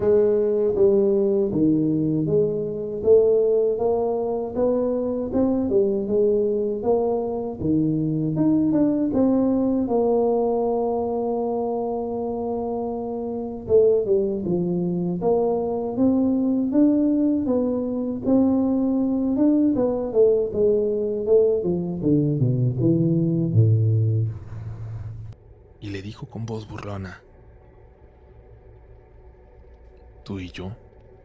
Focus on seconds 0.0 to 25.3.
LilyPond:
\new Staff \with { instrumentName = "tuba" } { \time 4/4 \tempo 4 = 79 gis4 g4 dis4 gis4 | a4 ais4 b4 c'8 g8 | gis4 ais4 dis4 dis'8 d'8 | c'4 ais2.~ |
ais2 a8 g8 f4 | ais4 c'4 d'4 b4 | c'4. d'8 b8 a8 gis4 | a8 f8 d8 b,8 e4 a,4 | }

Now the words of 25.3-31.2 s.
y le dijo con voz burlona, Tú y yo